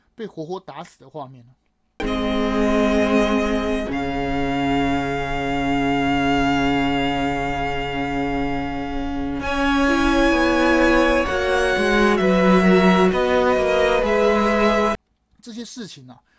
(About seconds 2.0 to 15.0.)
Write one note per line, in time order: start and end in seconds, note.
2.00 3.86 G#3
2.00 3.86 C4
2.00 9.38 G#4
2.06 3.91 D#5
3.86 9.40 C#3
3.86 9.86 C#4
3.86 9.42 F5
9.40 10.31 C#4
9.40 12.20 C#5
9.40 11.25 G#5
9.87 11.26 E4
10.31 11.24 B3
11.25 11.75 A#3
11.25 14.01 F#4
11.25 12.16 F#5
11.77 12.19 G#3
12.16 13.11 F#3
12.16 12.62 B4
12.16 13.09 E5
12.62 13.08 A#4
13.12 13.56 B3
13.12 14.95 B4
13.12 14.04 D#5
13.56 14.02 A#3
14.01 14.94 G#3
14.01 14.93 G#4
14.01 14.95 E5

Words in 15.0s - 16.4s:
这些事情啊，